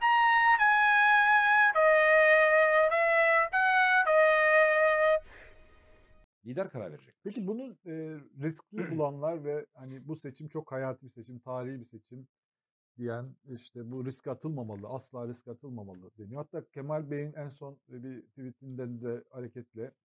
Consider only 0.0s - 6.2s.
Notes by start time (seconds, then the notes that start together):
0.00 A#5
0.58 G#5
1.74 D#5
2.90 E5
3.52 F#5
4.05 D#5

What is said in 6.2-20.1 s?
lider karar verecek. Peki bunu e, riskli bulanlar ve hani bu seçim çok hayati bir seçim, tarihi bir seçim diyen işte bu riske atılmamalı, asla riske atılmamalı deniyor. Hatta Kemal Bey'in en son bir tweetinden de hareketle